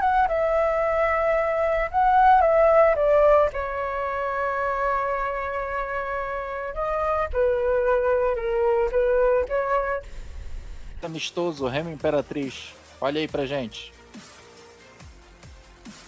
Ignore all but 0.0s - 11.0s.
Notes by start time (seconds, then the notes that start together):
0.00 F#5
0.28 E5
1.91 F#5
2.41 E5
2.95 D5
3.53 C#5
6.74 D#5
7.32 B4
8.35 A#4
8.91 B4
9.48 C#5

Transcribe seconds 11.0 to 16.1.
amistoso Remo Imperatriz? Olha aí pra gente.